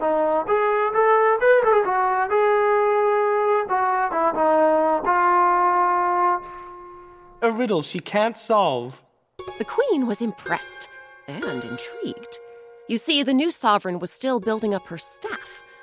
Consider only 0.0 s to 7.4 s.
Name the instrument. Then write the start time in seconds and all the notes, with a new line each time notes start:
trombone
0.00 D#4
0.47 G#4
0.93 A4
1.40 B4
1.64 A4
1.72 G#4
1.84 F#4
2.30 G#4
3.69 F#4
4.11 E4
4.35 D#4
5.05 F4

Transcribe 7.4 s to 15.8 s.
a riddle she can't solve. The queen was impressed and intrigued. You see, the new sovereign was still building up her staff,